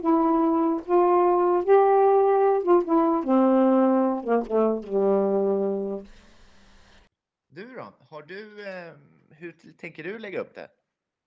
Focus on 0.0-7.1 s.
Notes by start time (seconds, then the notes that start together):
0.00 E4
0.85 F4
1.64 G4
2.62 F4
2.84 E4
3.23 C4
4.23 A#3
4.46 A3
4.83 G3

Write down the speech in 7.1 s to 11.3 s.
du då? Har du, eh, hur tänker du lägga upp det?